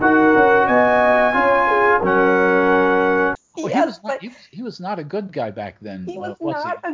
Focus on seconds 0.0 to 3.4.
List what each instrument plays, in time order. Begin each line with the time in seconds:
0.00 tuba D#4, trombone F#4, horn A#4, trumpet F#5
0.35 tuba C#4
0.66 tuba B3, horn D#5, trumpet G#5
1.33 tuba C#4, trombone F4, horn C#5
1.68 horn G#4
1.98 tuba F#3, trombone C#4, horn A#4
2.05 trumpet F#5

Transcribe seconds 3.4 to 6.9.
Oh, yes, he, was not, he, he, was not a good guy back then. He was not he?